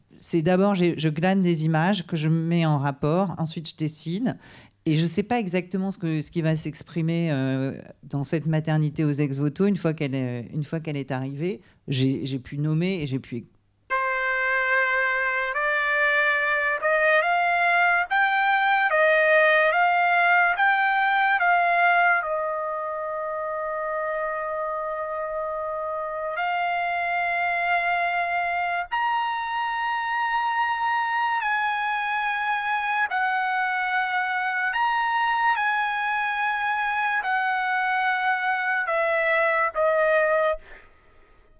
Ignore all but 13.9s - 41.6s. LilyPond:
\new Staff \with { instrumentName = "trumpet" } { \time 4/4 \tempo 4 = 72 c''2 d''4. dis''8 | f''4 g''4 dis''4 f''4 | g''4 f''4 dis''2~ | dis''2. f''4~ |
f''2 ais''2~ | ais''4 gis''2 fis''4~ | fis''4 ais''4 gis''2 | fis''2 e''4 dis''4 | }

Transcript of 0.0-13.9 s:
C'est d'abord, je glane des images que je mets en rapport, ensuite je dessine, et je ne sais pas exactement ce, que, ce qui va s'exprimer euh, dans cette maternité aux ex-voto une fois qu'elle est, une fois qu'elle est arrivée. J'ai pu nommer et j'ai pu